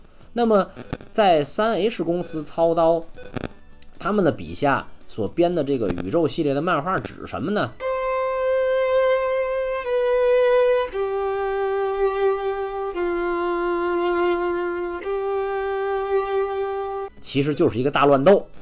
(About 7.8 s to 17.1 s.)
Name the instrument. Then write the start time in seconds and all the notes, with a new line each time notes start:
violin
7.80 C5
9.84 B4
10.92 G4
12.93 F4
15.03 G4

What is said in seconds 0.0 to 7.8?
那么，在三 H 公司操刀。他们的笔下所编的这个宇宙系列的漫画指什么呢？